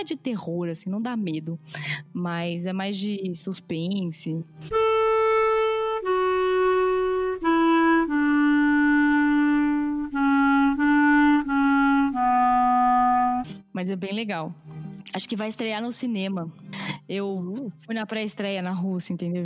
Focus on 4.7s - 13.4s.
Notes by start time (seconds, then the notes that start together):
4.71 A4
6.02 F#4
7.42 E4
8.06 D4
10.11 C#4
10.76 D4
11.44 C#4
12.12 B3